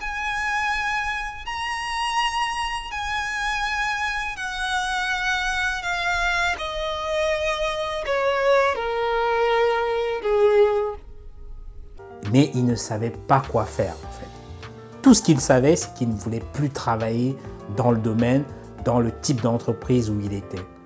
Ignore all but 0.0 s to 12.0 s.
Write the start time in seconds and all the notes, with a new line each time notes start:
0.00 G#5
1.45 A#5
2.91 G#5
4.36 F#5
5.82 F5
6.58 D#5
8.06 C#5
8.75 A#4
10.21 G#4